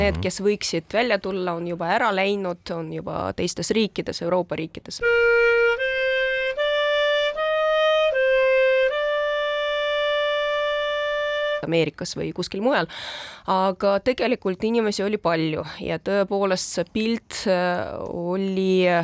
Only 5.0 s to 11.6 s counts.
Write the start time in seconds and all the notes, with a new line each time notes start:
5.01 A#4
5.77 C5
6.56 D5
7.34 D#5
8.12 C5
8.89 D5